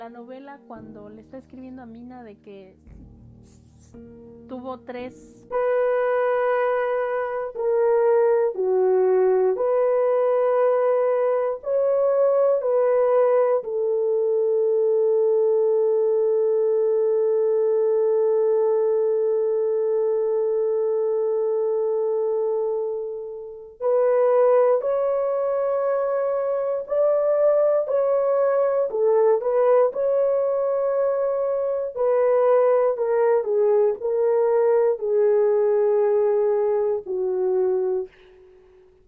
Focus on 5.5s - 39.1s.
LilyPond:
\new Staff \with { instrumentName = "horn" } { \time 4/4 \tempo 4 = 59 b'2 ais'4 fis'4 | b'2 cis''4 b'4 | a'1~ | a'1~ |
a'2 b'4 cis''4~ | cis''4 d''4 cis''4 a'8 b'8 | cis''2 b'4 ais'8 gis'8 | ais'4 gis'2 fis'4 | }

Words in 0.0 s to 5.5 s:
la novela cuando le está escribiendo a Mina de que tuvo tres